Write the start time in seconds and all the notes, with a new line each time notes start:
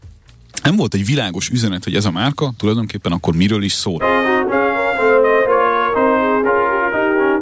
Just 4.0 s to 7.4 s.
4.00 C4 F4 G#4 D#5
4.23 D#4 F#4
4.47 C#4 G#4 F5
4.75 A#4
4.95 A3 C4 C5
5.22 D#5
5.45 A#3 F4 C#5
5.73 A#4
5.93 C4 D#4 C5
6.19 G#4
6.43 C#4 F4 A#4
6.68 G4
6.81 F4
6.92 D#4 G4
7.17 C#4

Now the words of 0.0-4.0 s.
nem volt egy világos üzenet, hogy ez a márka tulajdonképpen akkor miről is szól.